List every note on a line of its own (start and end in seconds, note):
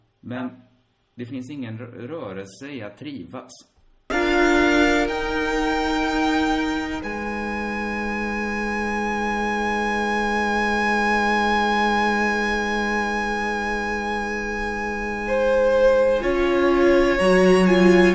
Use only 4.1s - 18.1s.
4.10 5.07 D4
4.10 5.09 F4
4.10 7.02 A#4
4.10 5.07 F5
5.07 7.01 D#4
5.07 16.21 D#4
5.07 7.01 G5
7.02 16.22 G#3
7.02 15.24 B4
7.02 17.18 G#5
15.27 16.22 C5
16.21 17.19 C#4
16.21 17.18 F4
16.21 18.15 C#5
17.18 18.15 F#3
17.18 17.67 F#4
17.18 17.66 A#5
17.66 18.15 F4
17.66 18.14 G#5